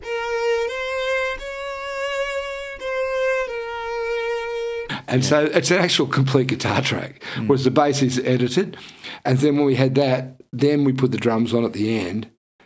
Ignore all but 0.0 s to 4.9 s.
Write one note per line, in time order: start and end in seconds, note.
0.03 0.68 A#4
0.68 1.37 C5
1.39 2.78 C#5
2.80 3.47 C5
3.47 4.86 A#4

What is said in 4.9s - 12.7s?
And so it's an actual complete guitar track, whereas the bass is edited. And then when we had that, then we put the drums on at the end.